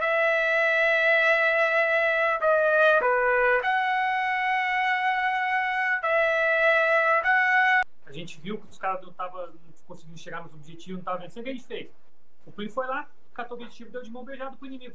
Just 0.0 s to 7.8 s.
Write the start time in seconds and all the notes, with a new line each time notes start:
0.00 E5
2.41 D#5
3.01 B4
3.63 F#5
6.02 E5
7.23 F#5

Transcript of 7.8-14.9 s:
a gente viu que os caras não estavam conseguindo chegar nos objetivos, não estavam vencendo, o que a gente fez? O Plin foi lá, catou o objetivo, deu de mão beijada pro inimigo.